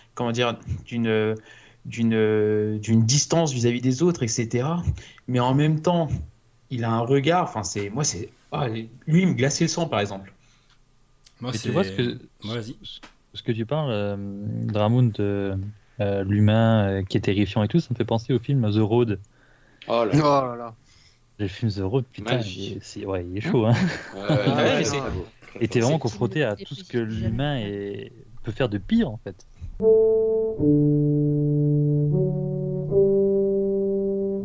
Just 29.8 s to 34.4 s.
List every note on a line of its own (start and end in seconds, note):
29.80 30.57 A3
30.58 32.11 D3
32.11 32.88 F#3
32.90 34.44 G3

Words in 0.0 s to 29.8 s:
comment dire, d'une, d'une, d'une distance vis-à-vis des autres, etc. Mais en même temps, il a un regard. Enfin, c'est, moi, c'est, ah, lui, il me glaçait le sang, par exemple. Moi, c'est. tu vois ce que, Ouais, vas-y. Ce que tu parles, euh, Dramoun, de euh, l'humain euh, qui est terrifiant et tout, ça me fait penser au film The Road. Oh là Oh là. là là. Le film The Road, putain, il est, c'est- ouais, il est chaud. Hein. Ouais, ouais, ouais, c'est c'est- très beau. Et t'es vraiment confronté à tout ce que l'humain est... peut faire de pire, en fait.